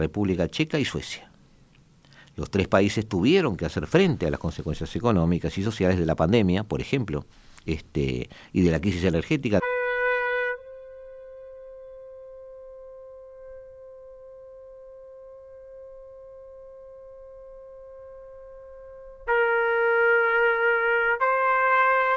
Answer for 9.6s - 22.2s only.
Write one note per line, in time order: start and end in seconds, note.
9.60 10.55 B4
10.55 19.26 C5
19.27 21.20 A#4
21.20 22.16 C5